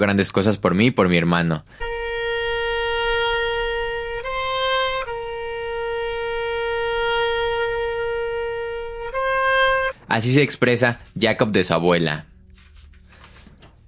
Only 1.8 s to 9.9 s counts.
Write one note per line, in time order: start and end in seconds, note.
1.80 4.23 A#4
4.23 5.04 C5
5.06 9.12 A#4
9.12 9.92 C5